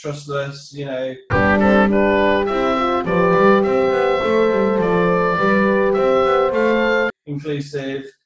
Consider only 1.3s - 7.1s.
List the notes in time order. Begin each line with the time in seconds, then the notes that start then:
1.30 G3 B3 D4 G4
1.59 C4 A4
1.87 D4 G4 B4
2.45 C4 E4 E5
2.74 F4 C5
3.05 F3 G4 B4 D5
3.36 G3
3.63 C4 C5 E5
3.91 B3
4.21 A3 A4
4.51 G3
4.78 F3 D5
5.38 G3 G4 B4
5.93 C4 C5 E5
6.24 B3
6.52 A3 A4 F5